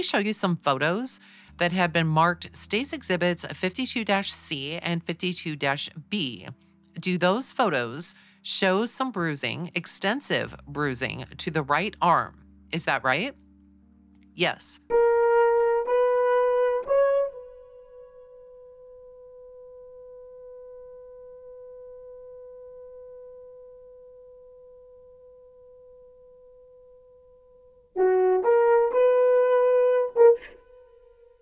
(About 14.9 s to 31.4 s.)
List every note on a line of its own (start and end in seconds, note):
14.90 15.86 A#4
15.86 16.83 B4
16.86 17.32 C#5
17.32 27.96 B4
27.96 28.43 F#4
28.43 28.92 A#4
28.92 30.13 B4
30.15 30.39 A#4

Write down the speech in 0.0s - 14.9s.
show you some photos that have been marked State's Exhibits 52 C and 52 B. Do those photos shows some bruising, extensive bruising to the right arm. Is that right? Yes.